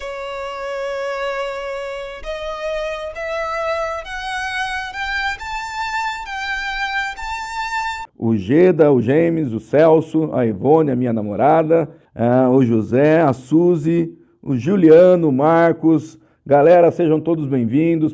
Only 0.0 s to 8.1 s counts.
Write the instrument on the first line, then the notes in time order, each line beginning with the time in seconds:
violin
0.00 C#5
2.23 D#5
3.15 E5
4.04 F#5
4.92 G5
5.39 A5
6.25 G5
7.16 A5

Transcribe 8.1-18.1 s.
O Geda, o James, o Celso, a Ivone, a minha namorada, uh, o José, a Suzy, o Juliano, o Marcos. Galera, sejam todos bem-vindos.